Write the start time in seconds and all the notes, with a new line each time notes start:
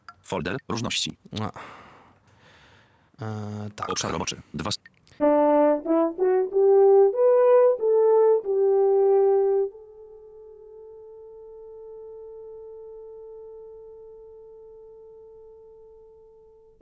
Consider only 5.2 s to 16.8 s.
5.20 D4
5.85 E4
6.18 F#4
6.51 G4
7.13 B4
7.79 A4
8.44 G4
9.70 A4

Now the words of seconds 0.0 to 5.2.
Folder różności. No. E, tak. Obszar roboczy 2 z...